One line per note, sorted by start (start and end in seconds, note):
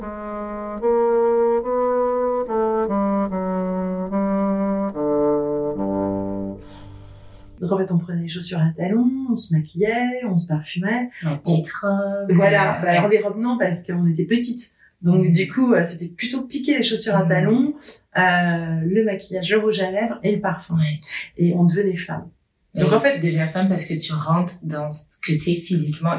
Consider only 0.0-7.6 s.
0.00 0.80 G#3
0.80 1.62 A#3
1.62 2.44 B3
2.47 2.87 A3
2.87 3.28 G3
3.30 4.10 F#3
4.10 4.92 G3
4.92 5.74 D3
5.74 6.56 G2